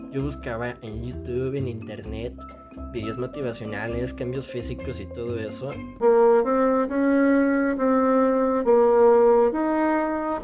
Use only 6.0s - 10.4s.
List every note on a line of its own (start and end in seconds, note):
6.00 6.43 A#3
6.43 6.87 C4
6.88 7.76 C#4
7.77 8.64 C4
8.64 9.51 A#3
9.51 10.40 D#4